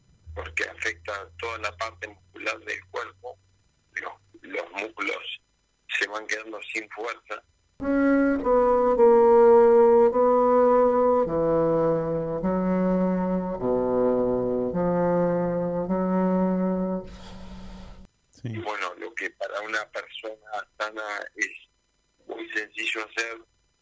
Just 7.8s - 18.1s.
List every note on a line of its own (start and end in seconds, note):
7.80 8.38 C#4
8.42 8.96 B3
8.96 10.11 A#3
10.11 11.26 B3
11.26 12.41 E3
12.42 13.57 F#3
13.58 14.72 B2
14.72 15.87 F3
15.87 17.03 F#3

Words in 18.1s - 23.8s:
Sí. y bueno, lo que para una persona sana es muy sencillo hacer,